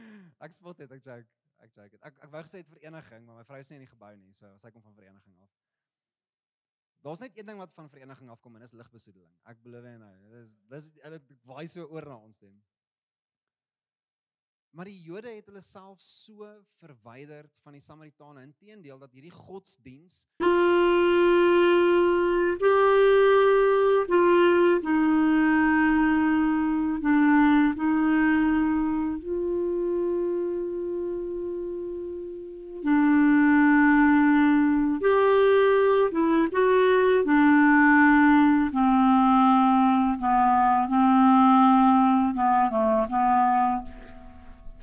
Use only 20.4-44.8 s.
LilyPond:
\new Staff \with { instrumentName = "clarinet" } { \time 4/4 \tempo 4 = 82 f'2. g'4~ | g'4 f'4 dis'2~ | dis'4 d'4 dis'2 | f'1~ |
f'4 d'2. | g'4. e'8 fis'4 d'4~ | d'4 c'2 b4 | c'2 b8 a8 b4 | }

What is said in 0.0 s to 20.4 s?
Ek spot dit, ek joke. Ek joke. Ek ek wou gesê dit vereniging, maar my vrou is nie in die gebou nie, so sy kom van vereniging af. Daar's net een ding wat van vereniging afkom en dis ligbesoedeling. Ek belowe en nou, dis dis hulle waai so oor na ons toe. Maar die Jode het hulle self so verwyderd van die Samaritane. Inteendeel dat hierdie godsdiens,